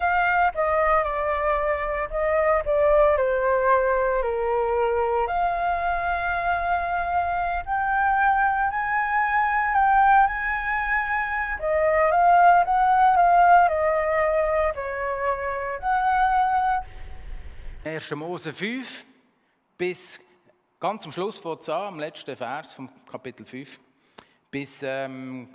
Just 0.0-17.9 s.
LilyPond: \new Staff \with { instrumentName = "flute" } { \time 4/4 \tempo 4 = 114 f''4 dis''4 d''2 | dis''4 d''4 c''2 | ais'2 f''2~ | f''2~ f''8 g''4.~ |
g''8 gis''2 g''4 gis''8~ | gis''2 dis''4 f''4 | fis''4 f''4 dis''2 | cis''2 fis''2 | }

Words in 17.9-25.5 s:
1. Mose 5 bis ganz am Schluss von an, am letzten Vers vom Kapitel 5, bis, ähm,